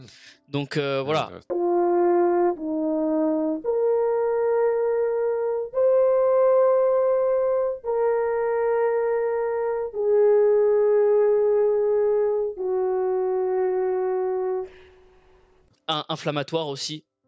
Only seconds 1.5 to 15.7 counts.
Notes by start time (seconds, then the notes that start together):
1.50 F4
2.56 D#4
3.64 A#4
5.73 C5
7.83 A#4
9.93 G#4
12.56 F#4